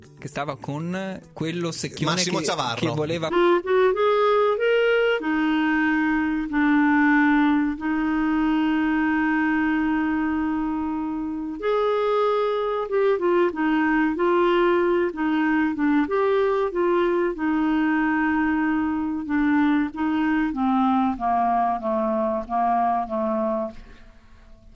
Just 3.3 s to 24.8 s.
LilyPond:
\new Staff \with { instrumentName = "clarinet" } { \time 4/4 \tempo 4 = 94 f'8 fis'8 gis'4 ais'4 dis'4~ | dis'4 d'2 dis'4~ | dis'1~ | dis'4 gis'2 g'8 f'8 |
dis'4 f'4. dis'4 d'8 | g'4 f'4 dis'2~ | dis'4 d'4 dis'4 c'4 | ais4 a4 ais4 a4 | }